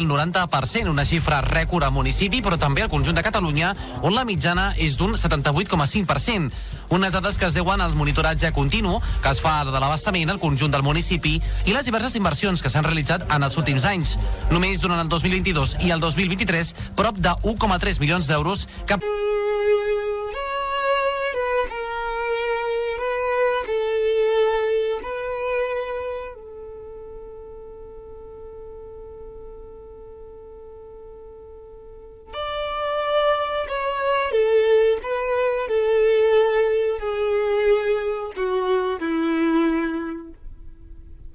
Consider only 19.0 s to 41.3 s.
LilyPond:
\new Staff \with { instrumentName = "violin" } { \time 4/4 \tempo 4 = 90 gis'2 cis''4. b'8 | ais'2 b'4 a'4~ | a'4 b'2 a'4~ | a'1~ |
a'1 | d''2 cis''4 a'4 | b'4 a'2 gis'4~ | gis'4 fis'4 e'2 | }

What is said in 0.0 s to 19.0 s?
90%, una xifra rècord al municipi, però també al conjunt de Catalunya, on la mitjana és d'un 78,5%. Unes dades que es deuen al monitoratge continu que es fa de l'abastament al conjunt del municipi i les diverses inversions que s'han realitzat en els últims anys. Només durant el 2022 i el 2023, prop de 1,3 milions d'euros que